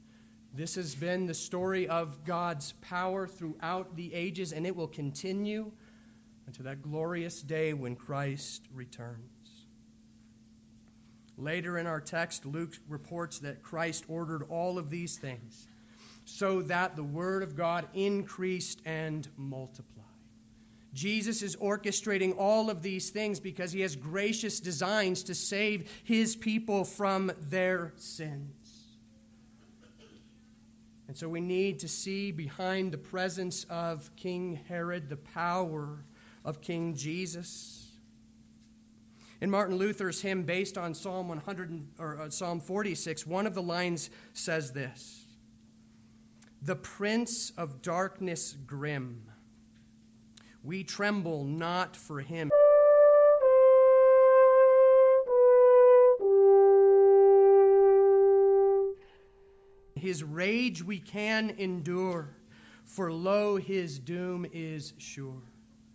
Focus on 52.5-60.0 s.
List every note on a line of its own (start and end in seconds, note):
52.50 53.41 D5
53.41 55.25 C5
55.26 56.18 B4
56.19 58.96 G4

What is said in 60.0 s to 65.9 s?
His rage we can endure, for lo, his doom is sure.